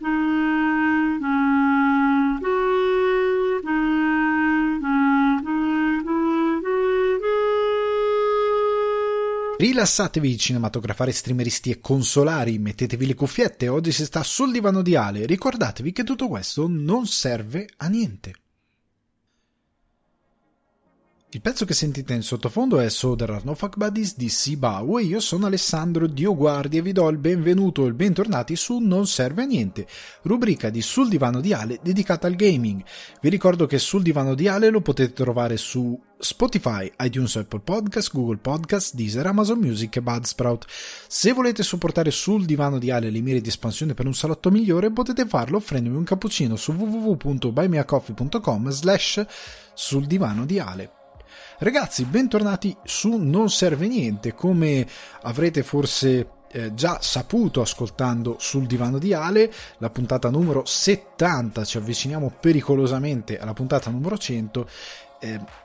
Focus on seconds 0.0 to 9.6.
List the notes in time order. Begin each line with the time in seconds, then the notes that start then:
0.00 D#4
1.19 C#4
2.40 F#4
3.63 D#4
4.79 C#4
5.42 D#4
6.03 E4
6.61 F#4
7.19 G#4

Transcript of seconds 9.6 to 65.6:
Rilassatevi cinematografari, streameristi e consolari, mettetevi le cuffiette, oggi si sta sul divano di Ale, ricordatevi che tutto questo non serve a niente. Il pezzo che sentite in sottofondo è So There No Fuck Buddies di Sibau e io sono Alessandro Dioguardi e vi do il benvenuto e il bentornati su Non Serve a Niente, rubrica di Sul Divano di Ale dedicata al gaming. Vi ricordo che Sul Divano di Ale lo potete trovare su Spotify, iTunes, Apple Podcast, Google Podcast, Deezer, Amazon Music e Budsprout. Se volete supportare Sul Divano di Ale le mire di espansione per un salotto migliore potete farlo offrendomi un cappuccino su www.buymeacoffee.com slash sul divano di Ale. Ragazzi, bentornati su Non serve niente, come avrete forse eh, già saputo ascoltando sul divano di Ale, la puntata numero 70, ci avviciniamo pericolosamente alla puntata numero 100. Eh,